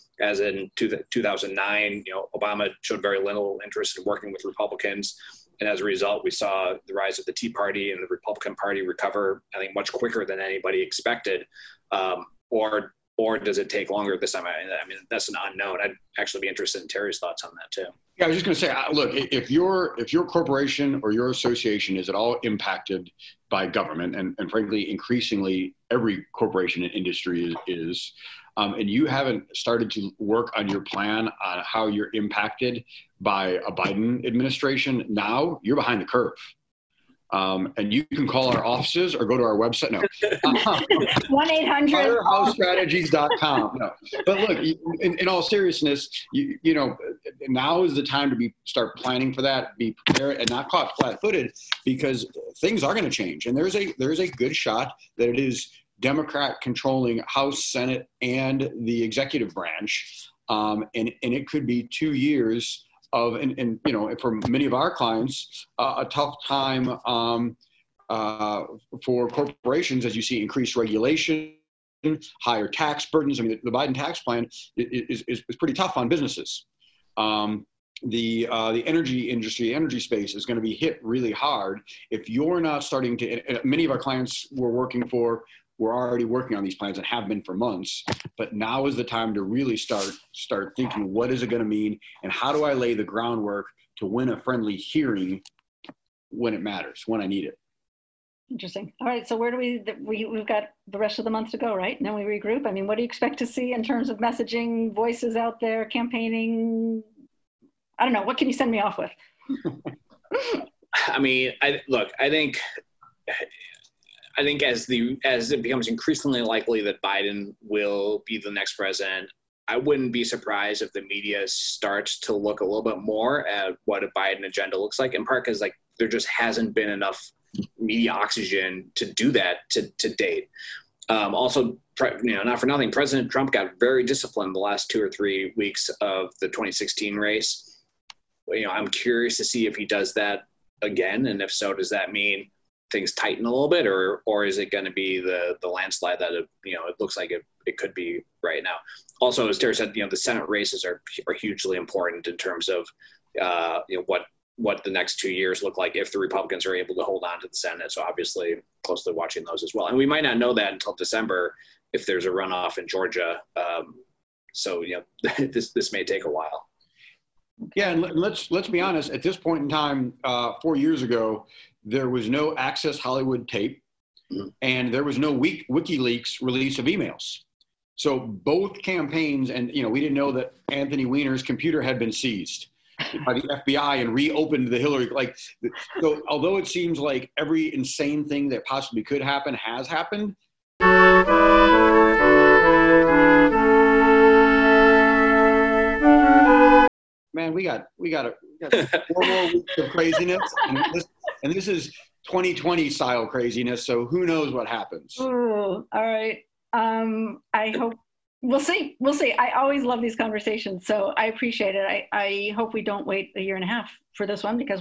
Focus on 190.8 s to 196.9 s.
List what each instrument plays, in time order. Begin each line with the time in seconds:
190.80 bassoon F#3, clarinet F#4, oboe A4, flute C#5
191.24 bassoon G#3, clarinet E4, oboe B4, flute D5
191.70 bassoon A3, flute C#5
191.93 oboe A4
192.17 bassoon D3, clarinet F#4, flute B4
192.59 bassoon E3, clarinet E4
193.05 clarinet D4, oboe G#4
193.49 bassoon A3, clarinet C#4, flute A4, oboe A4
194.61 flute E5
195.99 bassoon D4, clarinet D4, flute F#5
196.20 bassoon C#4
196.44 bassoon B3, oboe B4, flute G#5